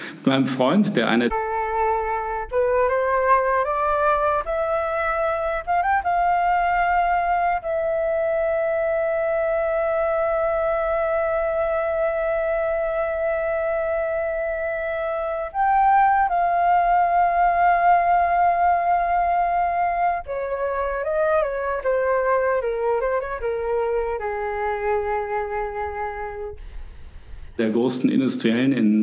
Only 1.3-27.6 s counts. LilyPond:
\new Staff \with { instrumentName = "flute" } { \time 4/4 \tempo 4 = 76 a'4. b'8 c''4 d''4 | e''4. f''16 g''16 f''2 | e''1~ | e''1~ |
e''2 g''4 f''4~ | f''1 | cis''4 dis''8 cis''8 c''4 ais'8 c''16 cis''16 | ais'4 gis'2. | }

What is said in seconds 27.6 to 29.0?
der größten Industriellen in